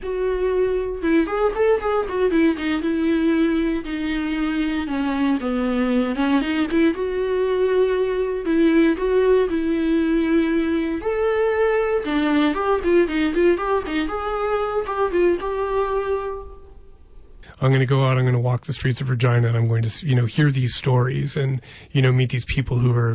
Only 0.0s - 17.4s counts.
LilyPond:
\new Staff \with { instrumentName = "viola" } { \time 4/4 \tempo 4 = 117 fis'2 e'8 gis'8 a'8 gis'8 | fis'8 e'8 dis'8 e'2 dis'8~ | dis'4. cis'4 b4. | cis'8 dis'8 e'8 fis'2~ fis'8~ |
fis'8 e'4 fis'4 e'4.~ | e'4. a'2 d'8~ | d'8 g'8 f'8 dis'8 f'8 g'8 dis'8 gis'8~ | gis'4 g'8 f'8 g'2 | }